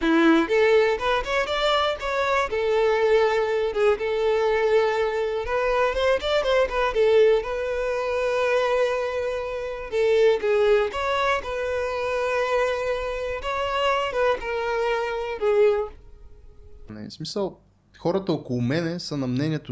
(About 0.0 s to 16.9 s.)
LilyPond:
\new Staff \with { instrumentName = "violin" } { \time 4/4 \tempo 4 = 121 e'4 a'4 b'8 cis''8 d''4 | cis''4 a'2~ a'8 gis'8 | a'2. b'4 | c''8 d''8 c''8 b'8 a'4 b'4~ |
b'1 | a'4 gis'4 cis''4 b'4~ | b'2. cis''4~ | cis''8 b'8 ais'2 gis'4 | }